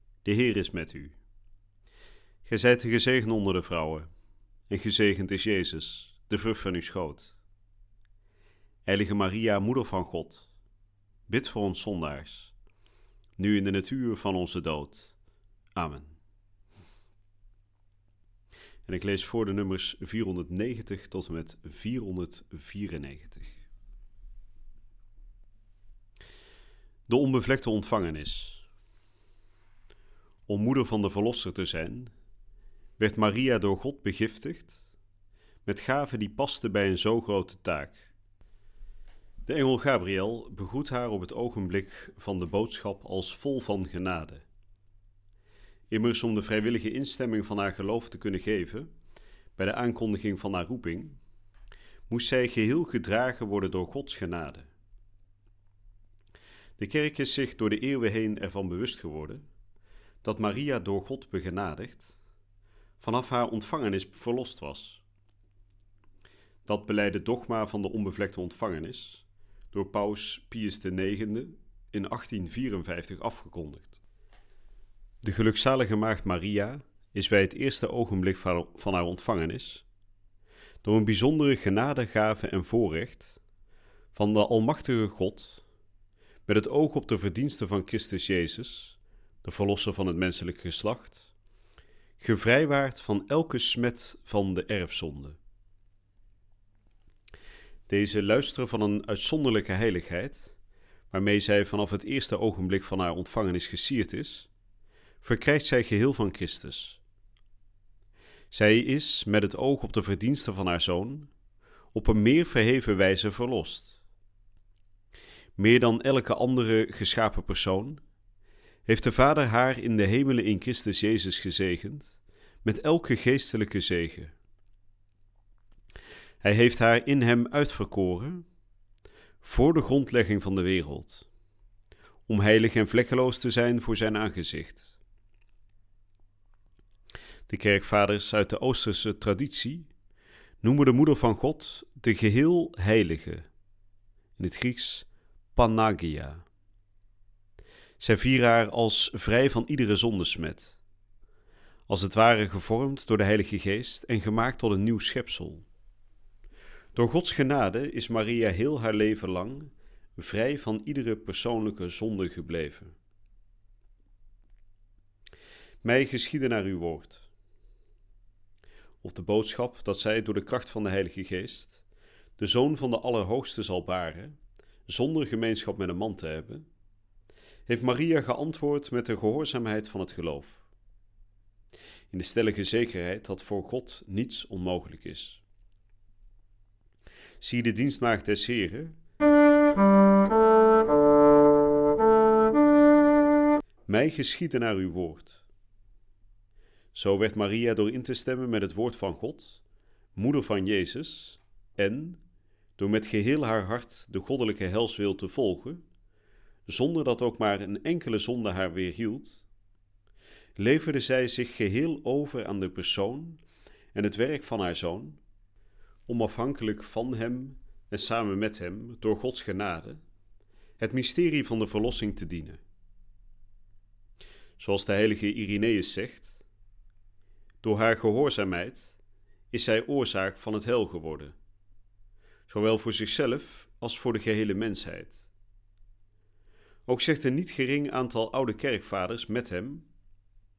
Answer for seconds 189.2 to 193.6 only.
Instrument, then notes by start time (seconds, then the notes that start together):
bassoon
189.20 D4
189.75 G3
190.29 A3
190.86 D3
191.97 A3
192.51 D4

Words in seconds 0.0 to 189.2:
De Heer is met u. Gij zijt gezegend onder de vrouwen, en gezegend is Jezus, de vrucht van uw schoot. Heilige Maria, Moeder van God, bid voor ons zondaars, nu in de natuur van onze dood. Amen. En ik lees voor de nummers 490 tot en met 494. De onbevlekte ontvangenis. Om moeder van de Verlosser te zijn, werd Maria door God begiftigd met gaven die pasten bij een zo grote taak. De engel Gabriel begroet haar op het ogenblik van de boodschap als vol van genade. Immers om de vrijwillige instemming van haar geloof te kunnen geven, bij de aankondiging van haar roeping, moest zij geheel gedragen worden door Gods genade. De kerk is zich door de eeuwen heen ervan bewust geworden dat Maria door God begenadigd, vanaf haar ontvangenis verlost was. Dat beleidde dogma van de onbevlekte ontvangenis door paus Pius IX in 1854 afgekondigd. De gelukzalige maagd Maria is bij het eerste ogenblik van haar ontvangenis, door een bijzondere genadegave en voorrecht van de Almachtige God, met het oog op de verdiensten van Christus Jezus, de Verlosser van het menselijke geslacht, gevrijwaard van elke smet van de erfzonde. Deze luisteren van een uitzonderlijke heiligheid, waarmee zij vanaf het eerste ogenblik van haar ontvangenis gesierd is, verkrijgt zij geheel van Christus. Zij is, met het oog op de verdiensten van haar zoon, op een meer verheven wijze verlost. Meer dan elke andere geschapen persoon heeft de Vader haar in de hemelen in Christus Jezus gezegend, met elke geestelijke zegen. Hij heeft haar in hem uitverkoren voor de grondlegging van de wereld, om heilig en vlekkeloos te zijn voor zijn aangezicht. De kerkvaders uit de Oosterse traditie noemen de moeder van God de geheel heilige, in het Grieks Panagia. Zij vieren haar als vrij van iedere zondesmet, als het ware gevormd door de Heilige Geest en gemaakt tot een nieuw schepsel. Door Gods genade is Maria heel haar leven lang vrij van iedere persoonlijke zonde gebleven. Mij geschieden naar uw woord of de boodschap dat zij door de kracht van de Heilige Geest de Zoon van de Allerhoogste zal baren, zonder gemeenschap met een man te hebben, heeft Maria geantwoord met de gehoorzaamheid van het geloof. In de stellige zekerheid dat voor God niets onmogelijk is. Zie de dienstmaagd des Heren,